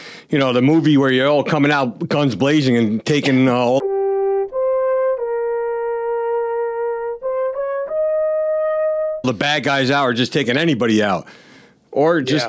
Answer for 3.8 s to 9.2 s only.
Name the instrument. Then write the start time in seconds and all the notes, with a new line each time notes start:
horn
3.80 G4
4.51 C5
5.17 A#4
7.21 C5
7.53 C#5
7.88 D#5